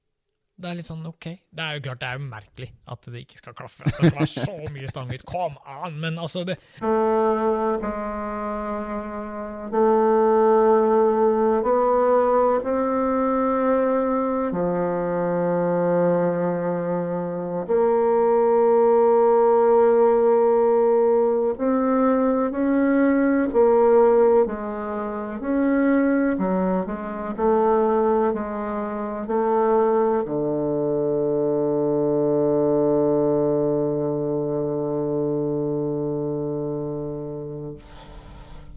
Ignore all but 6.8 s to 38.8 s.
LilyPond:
\new Staff \with { instrumentName = "bassoon" } { \time 4/4 \tempo 4 = 62 a4 gis2 a4~ | a4 b4 c'2 | f2.~ f16 ais8.~ | ais2.~ ais16 c'8.~ |
c'16 cis'4 ais4 gis4 cis'8.~ | cis'16 fis8 gis8 a4 gis4 a8.~ | a16 d2.~ d8.~ | d1 | }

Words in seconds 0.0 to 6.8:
Det er litt sånn ok. Det er jo klart det er jo merkelig at det ikke skal klaffe. Det skal være så mye stanghytt. Kom an! Men altså, det,